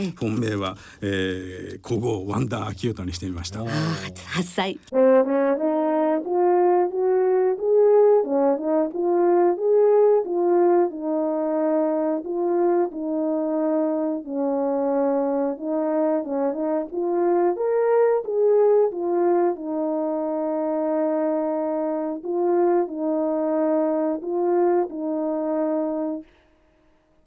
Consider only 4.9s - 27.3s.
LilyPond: \new Staff \with { instrumentName = "horn" } { \time 4/4 \tempo 4 = 90 c'8 cis'8 dis'4 f'4 fis'4 | gis'4 cis'8 dis'8 f'4 gis'4 | f'4 dis'2 f'4 | dis'2 cis'2 |
dis'4 cis'8 dis'8 f'4 ais'4 | gis'4 f'4 dis'2~ | dis'2 f'4 dis'4~ | dis'4 f'4 dis'2 | }